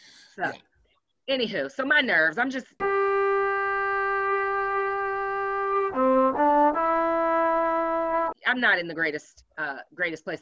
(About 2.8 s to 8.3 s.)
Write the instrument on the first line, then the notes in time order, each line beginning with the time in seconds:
trombone
2.80 G4
5.93 C4
6.36 D4
6.74 E4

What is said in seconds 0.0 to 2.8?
So, anywho, so my nerves. I'm just.